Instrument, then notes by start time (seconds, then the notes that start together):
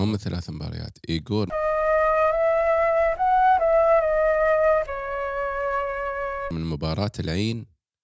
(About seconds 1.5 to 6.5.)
flute
1.50 D#5
2.31 E5
3.16 F#5
3.59 E5
4.00 D#5
4.86 C#5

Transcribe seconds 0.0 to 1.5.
من ثلاث مباريات. ايجور